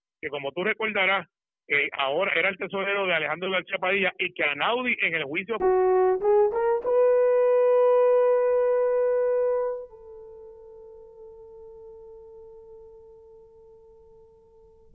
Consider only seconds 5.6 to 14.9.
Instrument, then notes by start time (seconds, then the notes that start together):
horn
5.60 F#4
6.20 G#4
6.52 A#4
6.84 B4
9.89 A4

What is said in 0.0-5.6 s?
que como tú recordarás, eh, ahora era el tesorero de Alejandro García Padilla y que Anaudi en el juicio